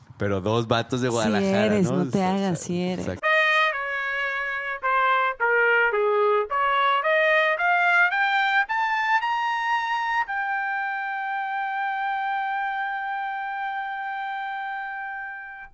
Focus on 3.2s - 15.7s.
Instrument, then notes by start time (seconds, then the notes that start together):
trumpet
3.22 D#5
3.72 C#5
4.82 C5
5.40 A#4
5.92 G#4
6.50 C#5
7.03 D#5
7.58 F5
8.10 G5
8.68 A5
9.21 A#5
10.26 G5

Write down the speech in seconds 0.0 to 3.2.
pero dos vatos de Si Guadalajara, eres, ¿no? no te O sea, hagas, si eres.